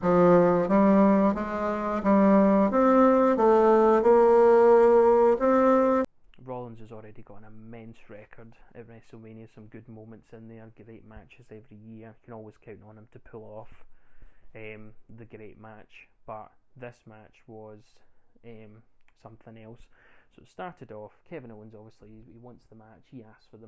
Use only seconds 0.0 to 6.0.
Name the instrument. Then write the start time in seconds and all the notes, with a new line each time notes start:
bassoon
0.02 F3
0.68 G3
1.34 G#3
2.03 G3
2.70 C4
3.36 A3
4.02 A#3
5.39 C4